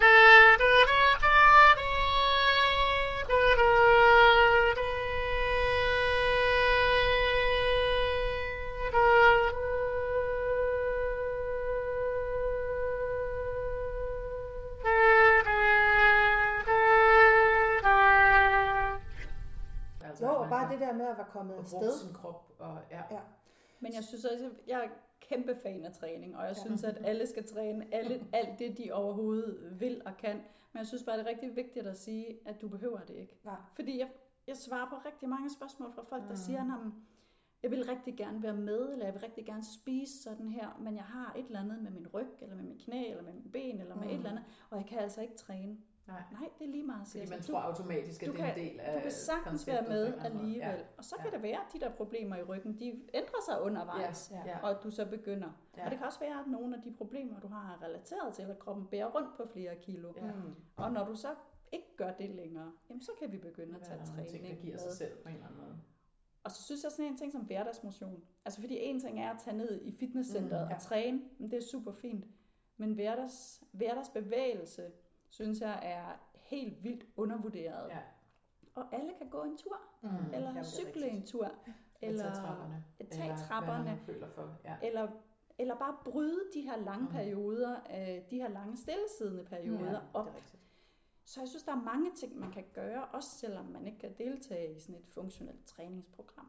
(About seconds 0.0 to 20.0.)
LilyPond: \new Staff \with { instrumentName = "oboe" } { \time 4/4 \tempo 4 = 101 a'4 b'8 cis''8 d''4 cis''4~ | cis''4. b'8 ais'2 | b'1~ | b'2. ais'4 |
b'1~ | b'1~ | b'4 a'4 gis'2 | a'2 g'2 | }